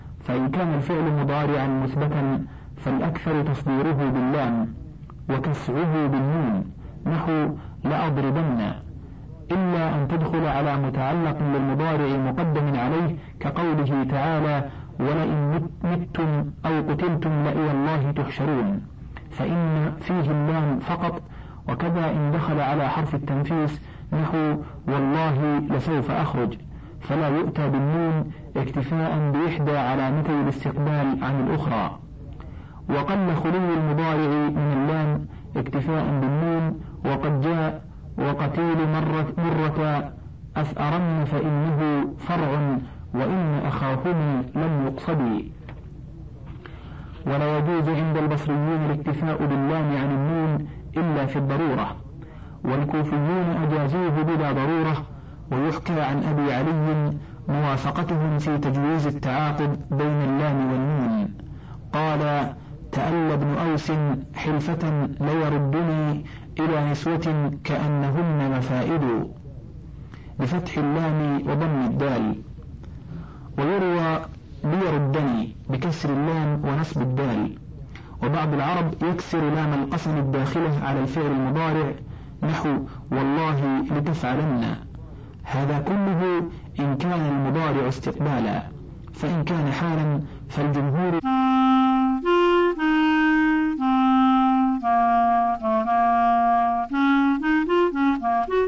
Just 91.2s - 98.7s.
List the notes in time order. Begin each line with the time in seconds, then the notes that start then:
91.22 C4
92.22 F4
92.76 D#4
93.77 C4
94.80 A#3
95.60 A3
95.84 A#3
96.89 C#4
97.39 D#4
97.65 F4
97.91 C#4
98.20 A#3
98.47 F#4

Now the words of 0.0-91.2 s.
فإن كان الفعل مضارعا مثبتا فالأكثر تصديره باللام وكسعه بالنون. نحو لأضربن إلا أن تدخل على متعلق للمضارع مقدم عليه كقوله تعالى ولئن متم أو قتلتم لإلى الله تحشرون. فإن فيه اللام فقط وكذا إن دخل على حرف التنفيس نحو والله لسوف أخرج. فلا يؤتى بالنون اكتفاء بإحدى علامتي الاستقبال عن الأخرى. وقل خلو المضارع من اللام اكتفاء بالنون وقد جاء وقتيل مرة, مرة أثأرن فإنه فرع وإن أخاهما لم يقصدي. ولا يجوز عند البصريين الاكتفاء باللام عن النون إلا في الضرورة والكوفيون أجازوه بلا ضرورة ويحكى عن أبي علي موافقتهم في تجويز التعاقب بين اللام والنون. قال تألى ابن أوس حلفة ليردني إلى نسوة كأنهن مفائد. بفتح اللام وضم الدال. ويروى ليردني بكسر اللام ونصب الدال. وبعض العرب يكسر لام القسم الداخلة على الفعل المضارع نحو والله لتفعلن. هذا كله إن كان المضارع استقبالا. فإن كان حالا فالجمهور